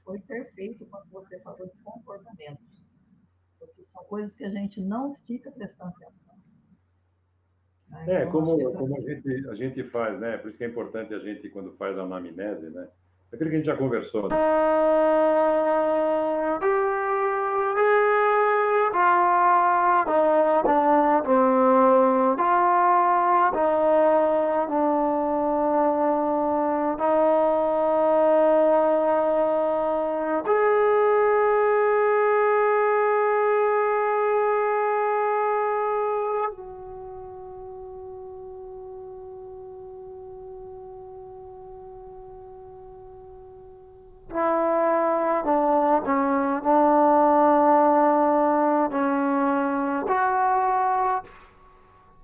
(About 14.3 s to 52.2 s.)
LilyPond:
\new Staff \with { instrumentName = "trombone" } { \time 4/4 \tempo 4 = 52 dis'2 g'4 gis'4 | f'4 dis'8 d'8 c'4 f'4 | dis'4 d'2 dis'4~ | dis'2 gis'2~ |
gis'2.~ gis'16 fis'8.~ | fis'1~ | fis'2 e'4 d'8 cis'8 | d'2 cis'4 fis'4 | }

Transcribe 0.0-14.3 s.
foi perfeito quando você falou de comportamento, porque são coisas que a gente não fica prestando atenção. Aí, é, como, que... como a, gente, a gente faz, né? Por isso que é importante a gente, quando faz a anamnese, né? É aquilo que a gente já conversou,